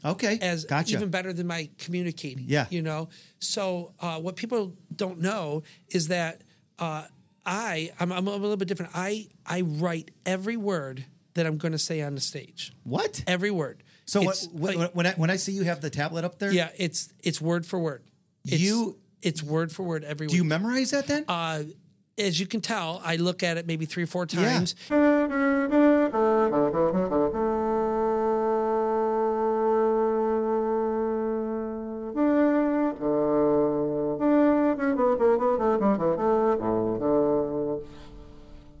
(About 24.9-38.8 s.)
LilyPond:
\new Staff \with { instrumentName = "bassoon" } { \time 4/4 \tempo 4 = 149 d'4 cis'4 d'4 a4 | d8 e8 fis8 d8 a2~ | a1~ | a1~ |
a2 d'2 | d2. d'4~ | d'8 cis'8 b8 ais8 b8 a8 g8 e8 | a4 a,4 d2 | }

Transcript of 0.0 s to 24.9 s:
Okay, as gotcha. even better than my communicating. Yeah. you know. So uh, what people don't know is that uh, I I'm, I'm a little bit different. I I write every word that I'm going to say on the stage. What? Every word. So what, when, like- when I when I see you have the tablet up there, yeah, it's it's word for word. It's, You- it's word for word every do you memorize that then? Uh, as you can tell, I look at it maybe three or four times,